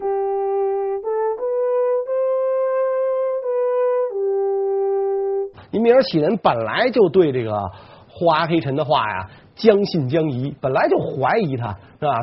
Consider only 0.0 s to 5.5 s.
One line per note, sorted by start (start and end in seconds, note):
0.00 1.03 G4
1.03 1.37 A4
1.38 2.06 B4
2.06 3.42 C5
3.42 4.10 B4
4.10 5.48 G4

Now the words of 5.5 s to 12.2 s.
你蔑尔启人本来就对这个霍阿黑臣的话呀将信将疑，本来就怀疑他，是吧？